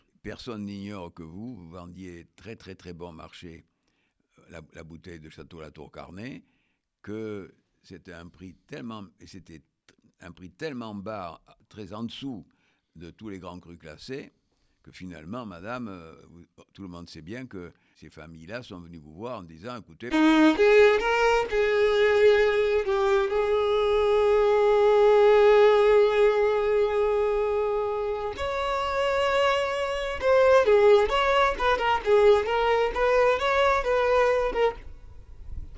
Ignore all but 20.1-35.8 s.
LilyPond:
\new Staff \with { instrumentName = "violin" } { \time 4/4 \tempo 4 = 131 dis'4 gis'4 ais'4 gis'4~ | gis'2 g'4 gis'4~ | gis'1~ | gis'1~ |
gis'2 cis''2~ | cis''2 c''4 gis'4 | cis''4 b'8 ais'8 gis'4 ais'4 | b'4 cis''4 b'4. ais'8 | }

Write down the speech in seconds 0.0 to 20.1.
personne n'ignore que vous, vous vendiez très, très, très bon marché la, la bouteille de Château La Tour Carnet que c'était un prix tellement, et c'était un prix tellement bas, très en dessous de tous les grands crus classés, que finalement, madame, euh, tout le monde sait bien que ces familles-là sont venues vous voir en disant, écoutez,